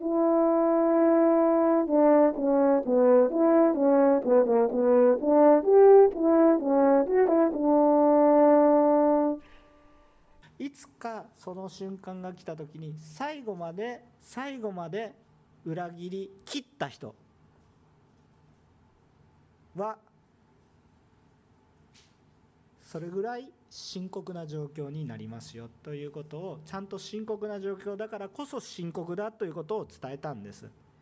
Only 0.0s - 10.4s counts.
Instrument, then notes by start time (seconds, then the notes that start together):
horn
0.00 E4
1.87 D4
2.36 C#4
2.86 B3
3.30 E4
3.74 C#4
4.24 B3
4.45 A#3
4.71 B3
5.20 D4
5.62 G4
6.14 E4
6.59 C#4
7.06 F#4
7.27 E4
7.53 D4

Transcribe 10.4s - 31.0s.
いつかその瞬間が来た時に最後まで最後まで裏切り切った人はそれぐらい深刻な状況になりますよということをちゃんと深刻な状況だからこそ深刻だということを伝えたんです。